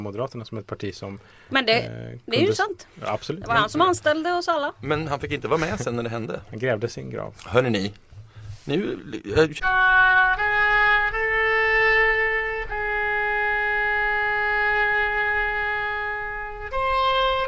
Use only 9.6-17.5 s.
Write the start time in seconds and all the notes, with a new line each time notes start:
9.61 F#4
10.37 G#4
11.12 A4
12.69 G#4
16.71 C5